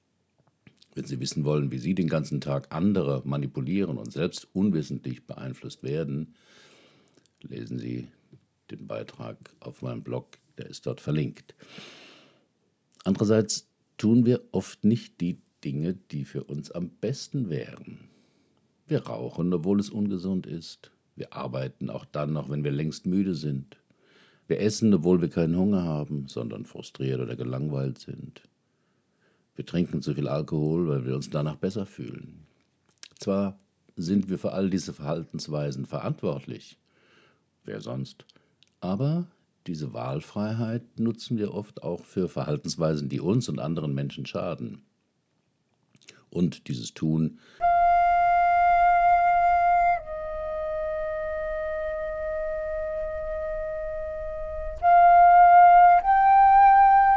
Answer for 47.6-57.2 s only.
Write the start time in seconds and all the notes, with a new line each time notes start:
47.60 F5
49.98 D#5
54.81 F5
56.01 G5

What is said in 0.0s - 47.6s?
Wenn Sie wissen wollen, wie Sie den ganzen Tag andere manipulieren und selbst unwissentlich beeinflusst werden, lesen Sie den Beitrag auf meinem Blog, der ist dort verlinkt. Andererseits tun wir oft nicht die Dinge, die für uns am besten wären. Wir rauchen, obwohl es ungesund ist. Wir arbeiten auch dann noch, wenn wir längst müde sind. Wir essen, obwohl wir keinen Hunger haben, sondern frustriert oder gelangweilt sind. Wir trinken zu viel Alkohol, weil wir uns danach besser fühlen. Zwar sind wir für all diese Verhaltensweisen verantwortlich, wer sonst, aber diese Wahlfreiheit nutzen wir oft auch für Verhaltensweisen, die uns und anderen Menschen schaden. Und dieses Tun